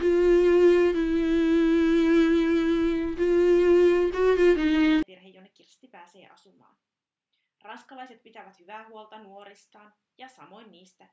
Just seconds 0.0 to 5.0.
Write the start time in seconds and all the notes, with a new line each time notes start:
0.00 F4
0.94 E4
3.17 F4
4.13 F#4
4.37 F4
4.56 D#4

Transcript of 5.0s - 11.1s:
perhe, jonne Kirsti pääsee asumaan. Ranskalaiset pitävät hyvää huolta nuoristaan ja samoin niistä,